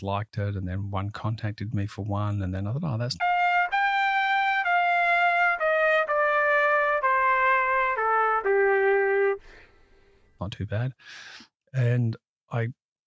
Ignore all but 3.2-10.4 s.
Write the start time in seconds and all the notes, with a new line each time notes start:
3.20 F5
3.71 G5
4.64 F5
5.59 D#5
6.08 D5
7.02 C5
7.96 A4
8.44 G4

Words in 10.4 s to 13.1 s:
not too bad, and I